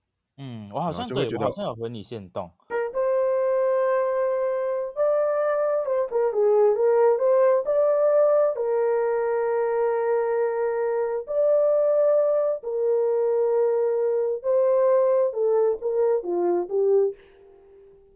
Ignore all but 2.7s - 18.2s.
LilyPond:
\new Staff \with { instrumentName = "horn" } { \time 4/4 \tempo 4 = 133 ais'8 c''2.~ c''8~ | c''4 d''2 c''8 ais'8 | gis'4 ais'4 c''4 d''4~ | d''4 ais'2.~ |
ais'2. d''4~ | d''2 ais'2~ | ais'2 c''2 | a'4 ais'4 f'4 g'4 | }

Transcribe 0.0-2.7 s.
嗯，我好像对，我好像有回你限动。